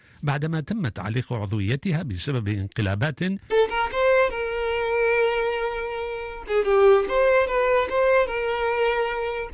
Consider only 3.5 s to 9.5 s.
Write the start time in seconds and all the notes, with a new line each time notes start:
3.50 A4
3.69 A#4
3.91 C5
4.30 A#4
6.47 G#4
6.64 G4
7.08 C5
7.47 B4
7.89 C5
8.26 A#4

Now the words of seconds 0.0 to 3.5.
بعدما تم تعليق عضويتها بسبب انقلابات